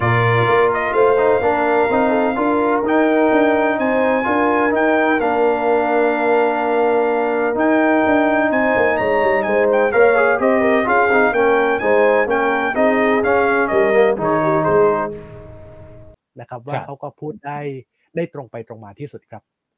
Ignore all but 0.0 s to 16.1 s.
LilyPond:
<<
  \new Staff \with { instrumentName = "trumpet" } { \time 4/4 \tempo 4 = 127 d''4. dis''8 f''2~ | f''2 g''2 | gis''2 g''4 f''4~ | f''1 |
g''2 gis''4 ais''4 | gis''8 g''8 f''4 dis''4 f''4 | g''4 gis''4 g''4 dis''4 | f''4 dis''4 cis''4 c''4 | }
  \new Staff \with { instrumentName = "horn" } { \time 4/4 ais'2 c''4 ais'4~ | ais'8 a'8 ais'2. | c''4 ais'2.~ | ais'1~ |
ais'2 c''4 cis''4 | c''4 cis''4 c''8 ais'8 gis'4 | ais'4 c''4 ais'4 gis'4~ | gis'4 ais'4 gis'8 g'8 gis'4 | }
  \new Staff \with { instrumentName = "trombone" } { \time 4/4 f'2~ f'8 dis'8 d'4 | dis'4 f'4 dis'2~ | dis'4 f'4 dis'4 d'4~ | d'1 |
dis'1~ | dis'4 ais'8 gis'8 g'4 f'8 dis'8 | cis'4 dis'4 cis'4 dis'4 | cis'4. ais8 dis'2 | }
  \new Staff \with { instrumentName = "tuba" } { \time 4/4 ais,4 ais4 a4 ais4 | c'4 d'4 dis'4 d'4 | c'4 d'4 dis'4 ais4~ | ais1 |
dis'4 d'4 c'8 ais8 gis8 g8 | gis4 ais4 c'4 cis'8 c'8 | ais4 gis4 ais4 c'4 | cis'4 g4 dis4 gis4 | }
>>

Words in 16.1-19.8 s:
นะครับ ว่าครับเขาก็พูดได้ได้ตรงไปตรงมาที่สุดครับ